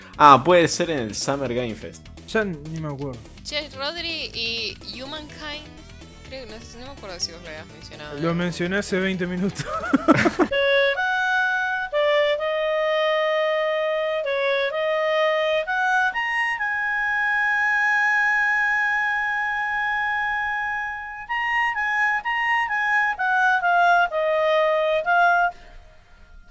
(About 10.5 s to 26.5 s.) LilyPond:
\new Staff \with { instrumentName = "clarinet" } { \time 4/4 \tempo 4 = 128 cis''4 fis''2 d''4 | dis''1 | cis''4 dis''2 fis''4 | ais''4 gis''2.~ |
gis''1~ | gis''2. ais''4 | gis''4 ais''4 gis''4 fis''4 | f''4 dis''2 f''4 | }